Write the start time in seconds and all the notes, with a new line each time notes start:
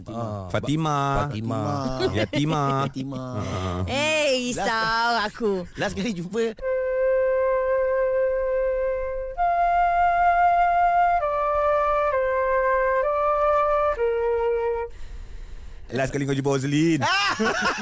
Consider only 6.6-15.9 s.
6.60 C5
9.36 F5
11.20 D5
12.11 C5
13.02 D5
13.96 A#4